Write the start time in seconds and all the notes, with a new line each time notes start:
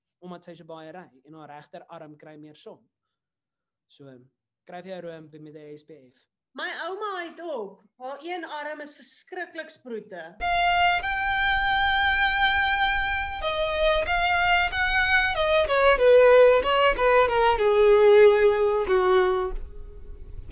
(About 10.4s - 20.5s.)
10.40 F5
11.02 G5
13.41 D#5
14.06 F5
14.71 F#5
15.35 D#5
15.67 C#5
15.98 B4
16.63 C#5
16.97 B4
17.28 A#4
17.58 G#4
18.87 F#4